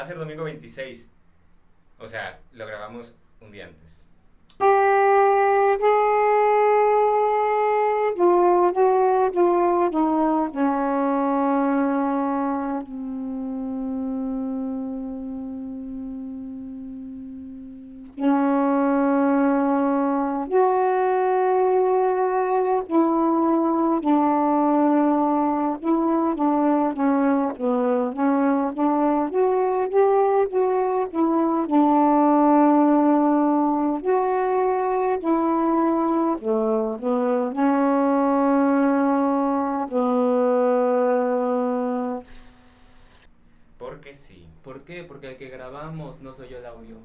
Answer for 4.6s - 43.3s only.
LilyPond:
\new Staff \with { instrumentName = "saxophone" } { \time 4/4 \tempo 4 = 51 g'4 gis'2 f'8 fis'8 | f'8 dis'8 cis'2 c'4~ | c'2.~ c'8 cis'8~ | cis'4. fis'2 e'8~ |
e'8 d'4. e'8 d'8 cis'8 b8 | cis'8 d'8 fis'8 g'8 fis'8 e'8 d'4~ | d'4 fis'4 e'4 a8 b8 | cis'2 b2 | }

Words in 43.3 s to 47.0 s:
Porque sí. ¿Por qué? Porque el que grabamos no soy yo el audio.